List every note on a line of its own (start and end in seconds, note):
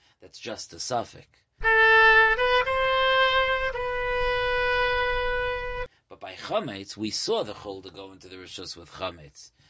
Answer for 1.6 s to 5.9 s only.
1.63 2.37 A4
2.37 2.63 B4
2.65 3.73 C5
3.73 5.86 B4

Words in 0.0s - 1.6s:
that's just a suffix.